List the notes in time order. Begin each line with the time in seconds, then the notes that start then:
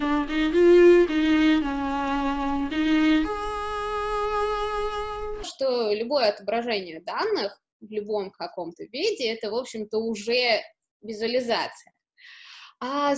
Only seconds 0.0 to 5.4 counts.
0.00 D4
0.29 D#4
0.53 F4
1.08 D#4
1.61 C#4
2.71 D#4
3.24 G#4